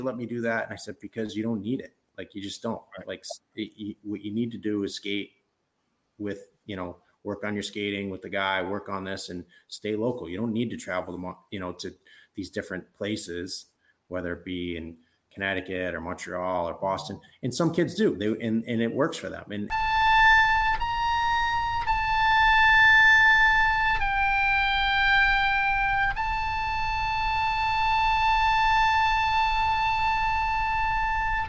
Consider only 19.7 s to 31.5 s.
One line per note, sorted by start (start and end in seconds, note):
19.70 20.77 A5
20.80 21.86 A#5
21.86 24.00 A5
24.00 26.14 G5
26.15 31.49 A5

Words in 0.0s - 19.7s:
let me do that? And I said, because you don't need it. Like you just don't. Right. Like it, what you need to do is skate with you know work on your skating with the guy, work on this, and stay local. You don't need to travel to you know to these different places, whether it be in Connecticut or Montreal or Boston. And some kids do. They and and it works for them, and